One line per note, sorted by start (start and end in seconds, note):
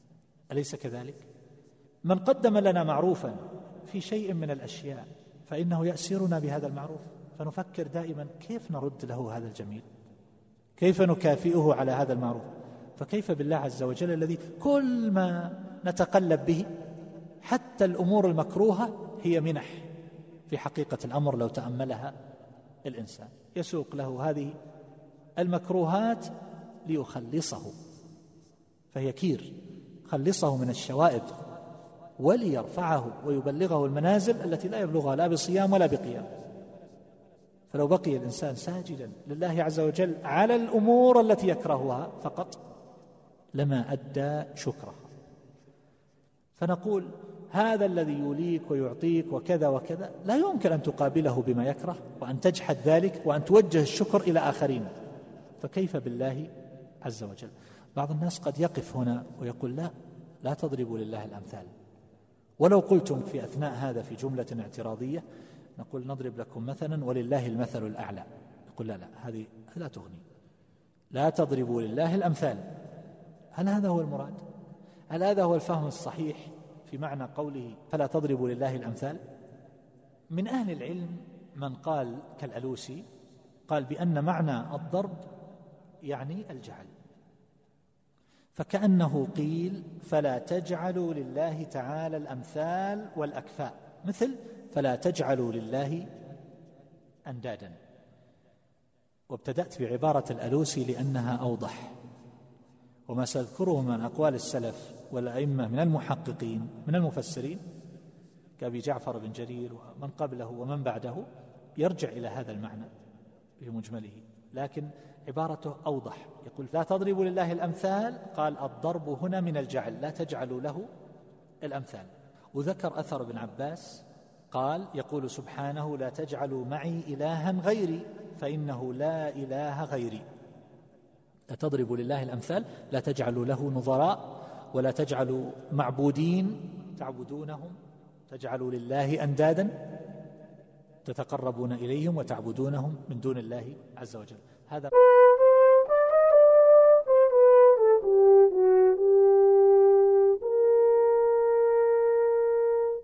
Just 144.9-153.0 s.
144.92 145.37 B4
145.37 145.85 C5
145.88 146.10 D5
146.10 146.31 D#5
146.31 147.03 D5
147.06 147.30 C5
147.30 147.77 B4
147.77 148.01 A4
148.02 148.50 G4
148.50 148.96 F#4
148.96 150.40 G4
150.41 153.04 A#4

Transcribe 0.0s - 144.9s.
أليس كذلك؟ من قدم لنا معروفا في شيء من الأشياء فإنه يأسرنا بهذا المعروف. فنفكر دائما كيف نرد له هذا الجميل؟ كيف نكافئه على هذا المعروف؟ فكيف بالله عز وجل الذي كل ما نتقلب به حتى الأمور المكروهة هي منح في حقيقة الأمر لو تأملها الإنسان؟ يسوق له هذه المكروهات ليخلصه فهي كير خلصه من الشوائب وليرفعه ويبلغه المنازل التي لا يبلغها لا بصيام ولا بقيام. فلو بقي الإنسان ساجدا لله عز وجل على الأمور التي يكرهها فقط لما أدى شكره. فنقول هذا الذي يوليك ويعطيك وكذا وكذا. لا يمكن أن تقابله بما يكره وأن تجحد ذلك وأن توجه الشكر إلى آخرين. فكيف بالله عز وجل؟ بعض الناس قد يقف هنا ويقول لا لا تضربوا لله الأمثال. ولو قلتم في أثناء هذا في جملة اعتراضية نقول نضرب لكم مثلا ولله المثل الأعلى. يقول لا لا هذه لا تغني. لا تضربوا لله الأمثال. هل هذا هو المراد؟ هل هذا هو الفهم الصحيح؟ في معنى قوله فلا تضربوا لله الأمثال؟ من أهل العلم من قال كالألوسي قال بأن معنى الضرب يعني الجعل فكأنه قيل فلا تجعلوا لله تعالى الأمثال والأكفاء. مثل فلا تجعلوا لله أندادا. وابتدأت بعبارة الألوسي لأنها أوضح. وما سأذكره من أقوال السلف والأئمة من المحققين من المفسرين كأبي جعفر بن جرير ومن قبله ومن بعده يرجع إلى هذا المعنى في مجمله. لكن عبارته أوضح. يقول لا تضربوا لله الأمثال. قال الضرب هنا من الجعل لا تجعلوا له الأمثال. وذكر أثر ابن عباس قال يقول سبحانه لا تجعلوا معي إلها غيري فإنه لا إله غيري. لا تضربوا لله الأمثال؟ لا تجعلوا له نظراء ولا تجعلوا معبودين تعبدونهم. تجعلوا لله أندادا تتقربون إليهم وتعبدونهم من دون الله عز وجل. هذا